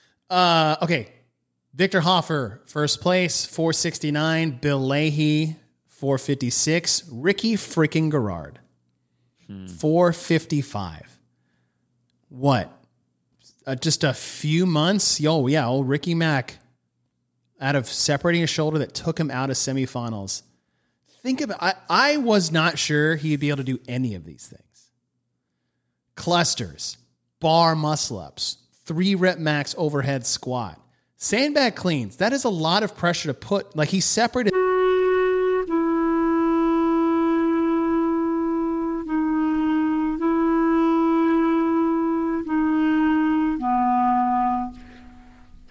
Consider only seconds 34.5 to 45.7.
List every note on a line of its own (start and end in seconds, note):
34.50 35.63 F#4
35.67 39.05 E4
39.05 40.18 D#4
40.18 42.44 E4
42.45 43.58 D#4
43.58 44.71 B3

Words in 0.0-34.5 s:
Uh, okay. Victor Hoffer, first place, 469. Bill Leahy, 456. Ricky freaking Garard, 455. What? Uh, just a few months? Yo, yeah, old Ricky Mack out of separating a shoulder that took him out of semifinals. Think about I, I was not sure he'd be able to do any of these things. Clusters, bar muscle ups, three rep max overhead squat, sandbag cleans. That is a lot of pressure to put. Like he separated